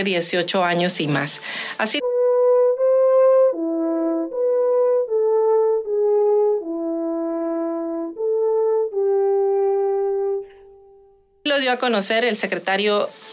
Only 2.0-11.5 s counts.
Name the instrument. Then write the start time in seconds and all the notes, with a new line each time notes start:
horn
2.00 B4
2.77 C5
3.53 E4
4.31 B4
5.07 A4
5.84 G#4
6.61 E4
8.16 A4
8.91 G4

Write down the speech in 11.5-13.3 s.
lo dio a conocer el secretario